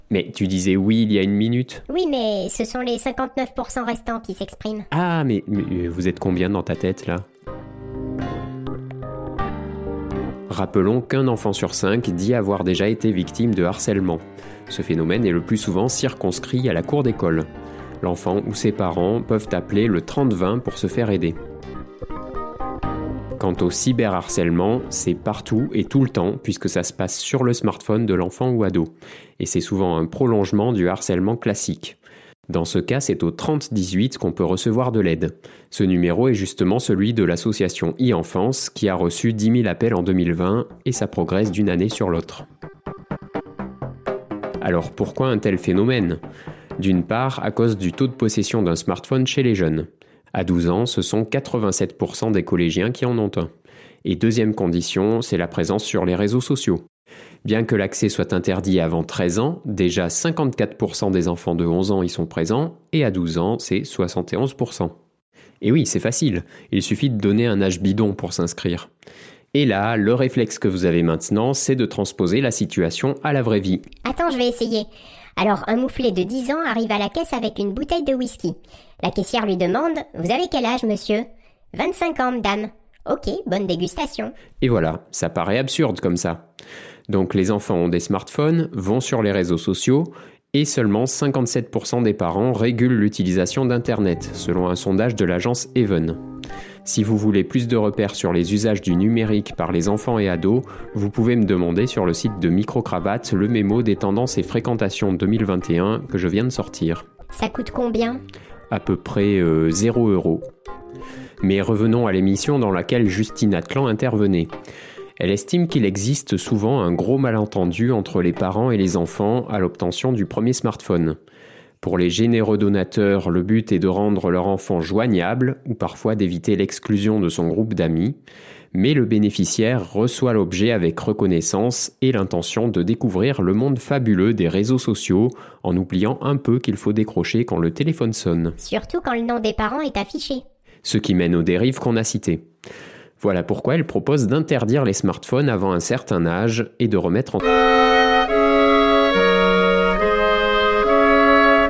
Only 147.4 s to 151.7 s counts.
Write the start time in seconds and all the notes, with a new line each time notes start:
147.40 C4 A4 D#5 F#5
148.27 C#4 G#4 C#5 E5
149.10 F#3 A#4 D#5
149.97 G#3 G#4 C5
150.83 C#4 C#5 E5